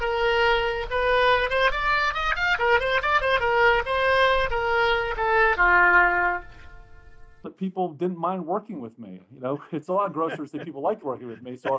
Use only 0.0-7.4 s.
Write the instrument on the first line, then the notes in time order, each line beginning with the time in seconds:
oboe
0.00 A#4
0.90 B4
1.50 C5
1.71 D5
2.14 D#5
2.35 F5
2.59 A#4
2.80 C5
3.02 D5
3.21 C5
3.40 A#4
3.85 C5
4.50 A#4
5.16 A4
5.56 F4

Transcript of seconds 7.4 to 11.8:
that people didn't mind working with me. You know, it's a lot grosser to say people liked working with me, so I'll